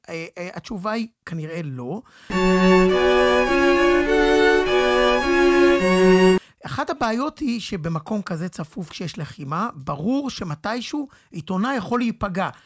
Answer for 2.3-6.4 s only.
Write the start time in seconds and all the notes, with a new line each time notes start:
2.30 F#3 F#4 C#5 A5
2.88 B3 D5 G#5
3.44 C#4 F4 C#5
3.75 D4
4.05 F#4 A4 F#5
4.65 B3 D5 G#5
5.20 C#4 F4 C#5
5.79 F#3 F#4 A#5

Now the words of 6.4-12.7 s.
אחת הבעיות היא שבמקום כזה צפוף כשיש לחימה, ברור שמתישהו עיתונאי יכול להיפגע.